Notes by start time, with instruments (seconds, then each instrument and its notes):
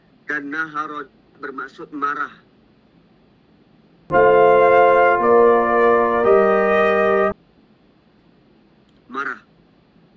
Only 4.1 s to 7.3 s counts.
4.10 tuba A3, trombone F4, horn C5, trumpet F5
5.18 tuba A#3, horn A#4, trumpet D5
6.23 tuba G3, trombone G4, trumpet D#5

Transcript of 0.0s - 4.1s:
dan nahara bermaksud marah.